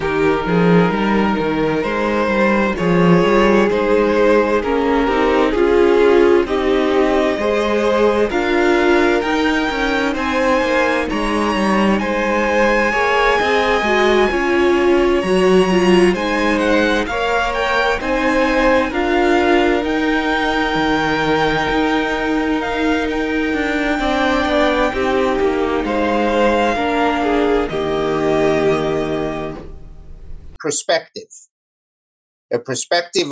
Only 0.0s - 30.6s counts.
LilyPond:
<<
  \new Staff \with { instrumentName = "violin" } { \time 4/4 \tempo 4 = 65 ais'2 c''4 cis''4 | c''4 ais'4 gis'4 dis''4~ | dis''4 f''4 g''4 gis''4 | ais''4 gis''2.~ |
gis''8 ais''4 gis''8 fis''8 f''8 g''8 gis''8~ | gis''8 f''4 g''2~ g''8~ | g''8 f''8 g''2. | f''2 dis''2 | }
  \new Staff \with { instrumentName = "violin" } { \time 4/4 g'8 gis'8 ais'2 gis'4~ | gis'4. g'8 f'4 g'4 | c''4 ais'2 c''4 | cis''4 c''4 cis''8 dis''4 cis''8~ |
cis''4. c''4 cis''4 c''8~ | c''8 ais'2.~ ais'8~ | ais'2 d''4 g'4 | c''4 ais'8 gis'8 g'2 | }
  \new Staff \with { instrumentName = "viola" } { \time 4/4 dis'2. f'4 | dis'4 cis'8 dis'8 f'4 dis'4 | gis'4 f'4 dis'2~ | dis'2 gis'4 fis'8 f'8~ |
f'8 fis'8 f'8 dis'4 ais'4 dis'8~ | dis'8 f'4 dis'2~ dis'8~ | dis'2 d'4 dis'4~ | dis'4 d'4 ais2 | }
  \new Staff \with { instrumentName = "cello" } { \time 4/4 dis8 f8 g8 dis8 gis8 g8 f8 g8 | gis4 ais8 c'8 cis'4 c'4 | gis4 d'4 dis'8 cis'8 c'8 ais8 | gis8 g8 gis4 ais8 c'8 gis8 cis'8~ |
cis'8 fis4 gis4 ais4 c'8~ | c'8 d'4 dis'4 dis4 dis'8~ | dis'4. d'8 c'8 b8 c'8 ais8 | gis4 ais4 dis2 | }
>>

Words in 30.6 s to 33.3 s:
perspective, a perspective